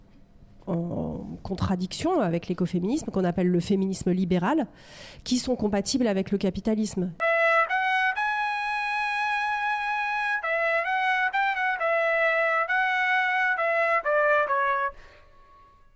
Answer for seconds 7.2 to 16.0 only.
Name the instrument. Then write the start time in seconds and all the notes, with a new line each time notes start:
trumpet
7.20 E5
7.69 F#5
8.15 G#5
10.42 E5
10.84 F#5
11.32 G5
11.55 F#5
11.79 E5
12.68 F#5
13.57 E5
14.04 D5
14.47 C#5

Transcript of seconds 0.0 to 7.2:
en contradiction avec l'écoféminisme, qu'on appelle le féminisme libéral, qui sont compatibles avec le capitalisme.